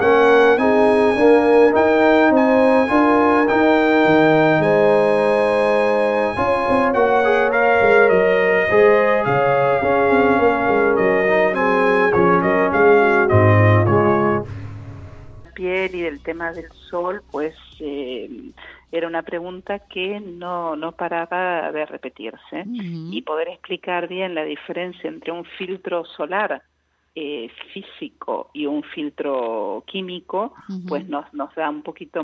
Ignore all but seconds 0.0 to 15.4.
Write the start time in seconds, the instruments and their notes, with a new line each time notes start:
0.00 tuba A#3, trombone C#4, horn A#4, trumpet F#5
0.57 tuba C4, trombone D#4, horn G#4, trumpet G#5
1.15 trombone A#3, tuba D4, horn A#4
1.71 trombone D#4, tuba D#4, trumpet G5
2.30 tuba C4, horn C5, trumpet G#5
2.87 tuba D4, trombone F4, horn A#4
3.47 trombone D#4, tuba D#4, trumpet G5
4.05 tuba D#3
4.59 tuba G#3, horn C5, trumpet G#5
6.35 tuba C#4, trombone F4, horn C#5
6.68 tuba C4
6.93 tuba A#3, trombone F#4, trumpet F#5
7.24 trombone G#4
7.50 trombone A#4, trumpet F5
7.81 tuba G#3
8.09 tuba F#3, trumpet D#5
8.67 tuba G#3, trombone G#4, horn C5
9.24 tuba C#3, horn C#5, trumpet F5
9.81 tuba C#4, trombone C#4, horn G#4
10.09 tuba C4
10.38 tuba A#3, horn A#4
10.68 tuba G#3
10.96 tuba F#3, trumpet D#5
11.26 trombone D#4
11.52 trombone C4, horn G#4, trumpet G#5
12.12 tuba F3, trombone C#4, trumpet C#5
12.41 tuba F#3, horn A#4, trumpet D#5
12.72 tuba G#3, horn G#4, trumpet F5
12.99 horn F#4
13.28 tuba G#2, trombone C4, trumpet D#5
13.58 horn F4
13.85 tuba C#3, trombone G#3, trumpet C#5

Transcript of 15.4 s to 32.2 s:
piel y del tema del sol, pues eh, era una pregunta que no, no paraba de repetirse y poder explicar bien la diferencia entre un filtro solar eh, físico y un filtro químico, pues nos, nos da un poquito